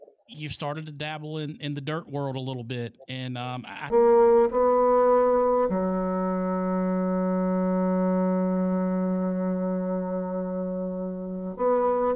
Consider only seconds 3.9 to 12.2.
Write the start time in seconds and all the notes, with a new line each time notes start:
3.90 A#3
4.50 B3
5.69 F#3
11.56 B3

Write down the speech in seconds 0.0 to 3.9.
you started to dabble in, in the dirt world a little bit, and um, I